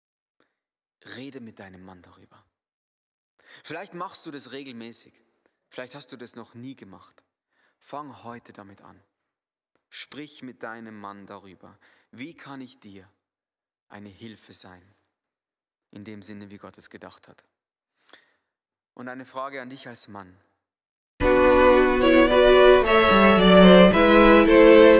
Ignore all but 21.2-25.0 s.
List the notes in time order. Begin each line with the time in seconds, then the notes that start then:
21.20 B3 D4 F#4 B4
22.00 E4 C#5
22.27 F#4 B4 D5
22.80 A3 A4 C#5
22.86 E5
23.10 G3
23.36 F#3 D5
23.62 C5
23.92 G#3 E4 B4 E5
24.45 A3 A4 C5